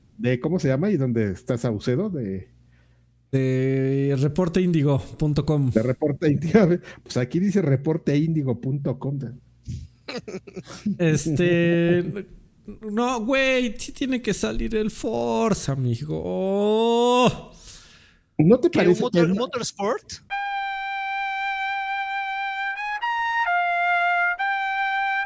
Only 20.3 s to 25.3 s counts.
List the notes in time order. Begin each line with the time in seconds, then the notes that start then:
20.30 G5
22.76 G#5
23.01 A#5
23.46 F5
24.38 G5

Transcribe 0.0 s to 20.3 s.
¿De cómo se llama y dónde está Saucedo? De, De reporteindigo.com. de reporte índigo. Pues aquí dice reporteindigo.com. Este. No, güey, sí tiene que salir el Force, amigo. Oh, ¿No te ¿Qué, parece motor- es- Motorsport?